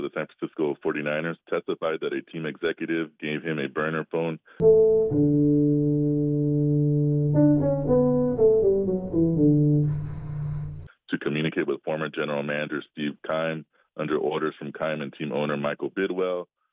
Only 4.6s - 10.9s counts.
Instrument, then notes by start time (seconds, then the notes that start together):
tuba
4.60 A3
5.10 D3
7.34 D4
7.60 C#4
7.87 B3
8.37 A3
8.61 G3
8.85 F#3
9.12 E3
9.35 D3